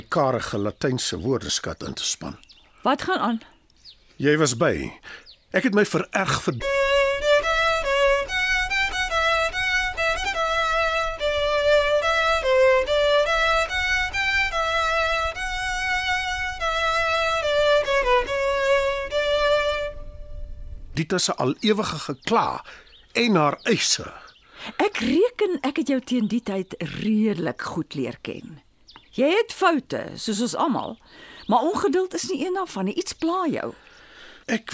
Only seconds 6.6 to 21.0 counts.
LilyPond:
\new Staff \with { instrumentName = "violin" } { \time 4/4 \tempo 4 = 144 cis''4. d''8 e''4 cis''4 | fis''4 g''8 fis''8 e''4 fis''4 | e''8 fis''16 g''16 e''2 d''4~ | d''4 e''4 c''4 d''4 |
e''4 fis''4 g''4 e''4~ | e''4 fis''2. | e''2 d''4 cis''8 b'8 | cis''2 d''2 | }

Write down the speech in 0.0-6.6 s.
karige latynse woordeskat in te span. Wat gaan aan? Jy was by. Ek het my vererg vir